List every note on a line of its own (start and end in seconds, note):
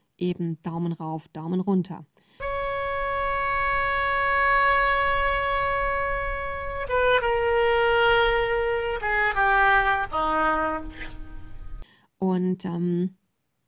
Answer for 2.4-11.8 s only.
2.40 6.86 C#5
6.88 7.21 B4
7.21 8.99 A#4
9.01 9.34 G#4
9.34 10.06 G4
10.11 10.83 D#4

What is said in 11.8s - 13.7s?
Und ähm,